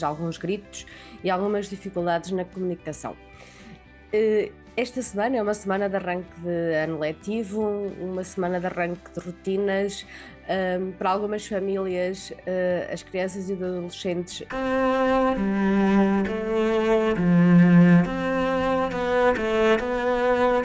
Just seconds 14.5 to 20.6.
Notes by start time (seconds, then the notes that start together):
14.51 C4
15.36 G3
16.27 A3
17.17 F3
18.05 C4
18.91 B3
19.36 A3
19.79 B3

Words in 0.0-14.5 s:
alguns gritos e algumas dificuldades na comunicação. Esta semana é uma semana de arranque de ano letivo, uma semana de arranque de rotinas. Um, para algumas famílias, uh, as crianças e adolescentes